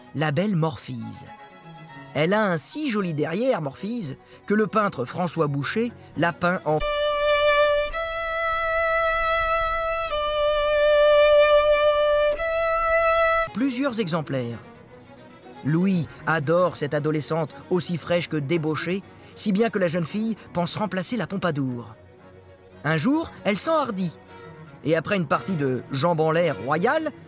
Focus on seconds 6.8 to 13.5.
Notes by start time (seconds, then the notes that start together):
6.80 D5
7.92 E5
10.10 D5
12.38 E5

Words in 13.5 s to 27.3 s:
plusieurs exemplaires. Louis adore cette adolescente aussi fraîche que débauchée, si bien que la jeune fille pense remplacer la Pompadour. Un jour, elle s'enhardit, et après une partie de jambes en l'air royale,